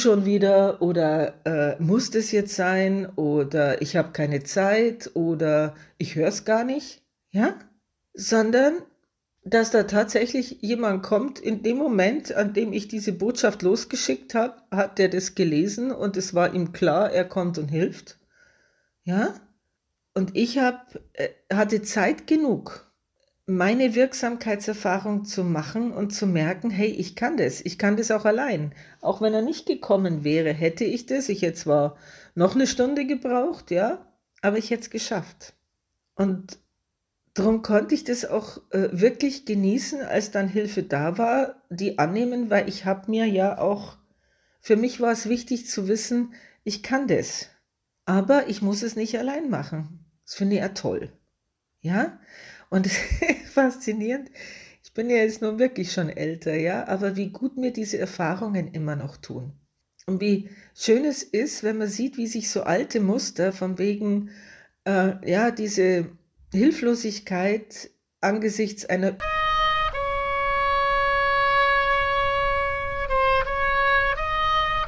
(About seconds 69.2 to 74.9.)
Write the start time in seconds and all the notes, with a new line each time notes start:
69.20 D#5
69.93 C#5
73.09 C5
73.45 C#5
74.16 D#5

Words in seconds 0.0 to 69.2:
schon wieder oder äh, muss das jetzt sein oder ich habe keine Zeit oder ich höre es gar nicht ja, sondern dass da tatsächlich jemand kommt, in dem Moment, an dem ich diese Botschaft losgeschickt habe, hat der das gelesen und es war ihm klar, er kommt und hilft. Ja? Und ich hab, äh, hatte Zeit genug, meine Wirksamkeitserfahrung zu machen und zu merken, hey, ich kann das, ich kann das auch allein. Auch wenn er nicht gekommen wäre, hätte ich das. Ich hätte zwar noch eine Stunde gebraucht, ja, aber ich hätte es geschafft. Und Darum konnte ich das auch äh, wirklich genießen, als dann Hilfe da war, die annehmen, weil ich habe mir ja auch, für mich war es wichtig zu wissen, ich kann das, aber ich muss es nicht allein machen. Das finde ich ja toll. Ja, und faszinierend, ich bin ja jetzt nun wirklich schon älter, ja, aber wie gut mir diese Erfahrungen immer noch tun. Und wie schön es ist, wenn man sieht, wie sich so alte Muster von wegen, äh, ja, diese Hilflosigkeit angesichts einer